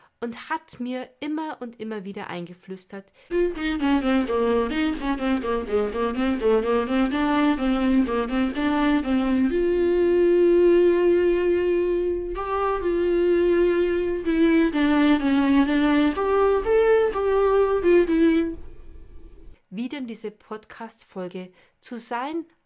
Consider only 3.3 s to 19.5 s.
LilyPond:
\new Staff \with { instrumentName = "viola" } { \time 4/4 \tempo 4 = 126 f'8 dis'8 cis'8 c'8 ais4 dis'8 cis'8 | c'8 ais8 gis8 ais8 c'8 a8 ais8 c'8 | d'4 c'4 ais8 c'8 d'4 | c'4 f'2.~ |
f'2. g'4 | f'2. e'4 | d'4 cis'4 d'4 g'4 | a'4 g'4. f'8 e'4 | }